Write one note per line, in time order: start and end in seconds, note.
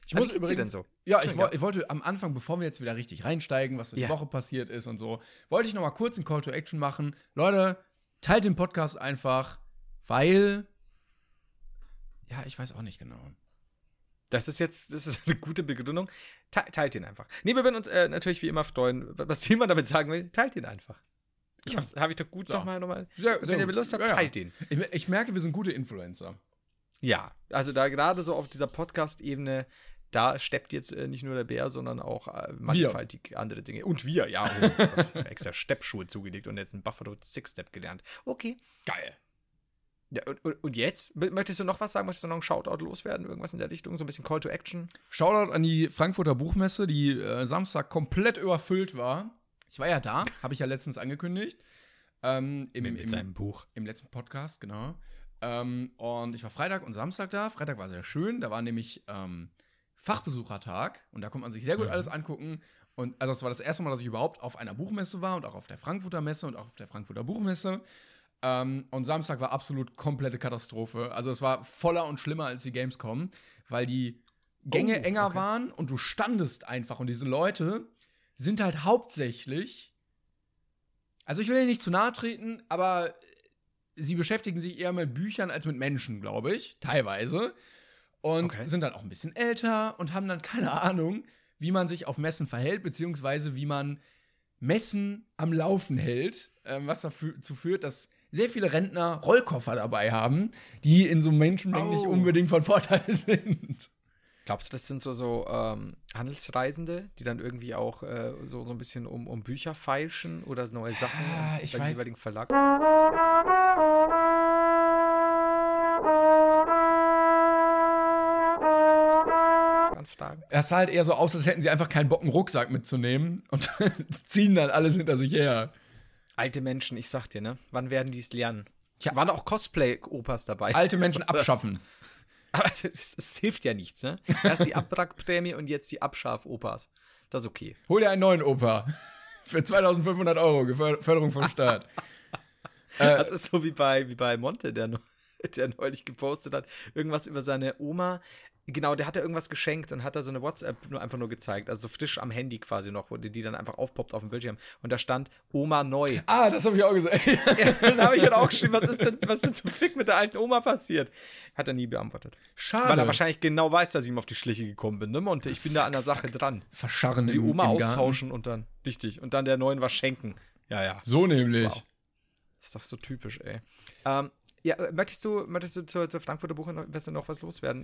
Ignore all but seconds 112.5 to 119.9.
112.50 112.80 C#4
112.80 113.12 D#4
113.13 113.45 E4
113.47 113.77 F#4
113.77 114.09 D#4
114.09 116.02 E4
116.05 116.66 D#4
116.66 118.60 E4
118.61 119.26 D#4
119.27 119.92 E4